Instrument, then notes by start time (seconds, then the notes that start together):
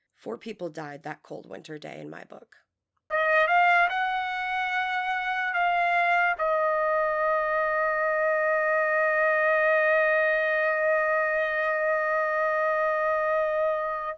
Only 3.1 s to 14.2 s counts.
trumpet
3.10 D#5
3.47 F5
3.89 F#5
5.53 F5
6.38 D#5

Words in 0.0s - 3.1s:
Four people died that cold winter day in my book.